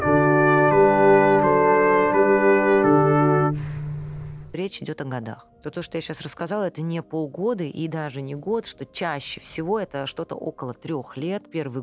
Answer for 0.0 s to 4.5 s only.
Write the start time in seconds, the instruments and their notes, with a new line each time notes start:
0.00 tuba D3, trombone D4, horn F#4, trumpet D5
0.70 tuba G3, horn G4, trumpet B4
1.41 tuba F#3, horn A4, trumpet C5
2.12 tuba G3, horn G4, trumpet B4
2.83 tuba D3, trumpet A4
3.18 horn F#4